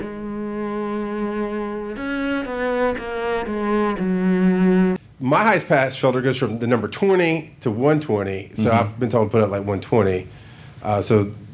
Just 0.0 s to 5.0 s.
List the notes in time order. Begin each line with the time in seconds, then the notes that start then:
0.00 G#3
1.96 C#4
2.45 B3
2.97 A#3
3.46 G#3
3.98 F#3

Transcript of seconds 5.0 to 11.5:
my high pass filter goes from the number 20 to 120. So Mhm. I've been told to put it like 120. Uh, so